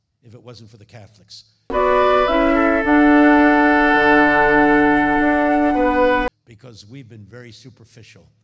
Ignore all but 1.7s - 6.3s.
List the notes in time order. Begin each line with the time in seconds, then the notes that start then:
1.70 B3 F#4 B4 D5
2.27 C#4 E4 E5
2.54 A4
2.82 D4 F#5
3.94 D3
5.19 D4
5.74 B3 B4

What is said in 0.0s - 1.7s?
if it wasn't for the Catholics,